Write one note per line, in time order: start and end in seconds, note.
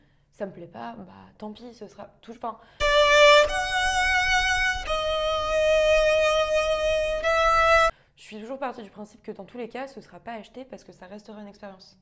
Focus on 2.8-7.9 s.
2.80 3.44 D5
3.48 4.85 F#5
4.86 7.22 D#5
7.22 7.90 E5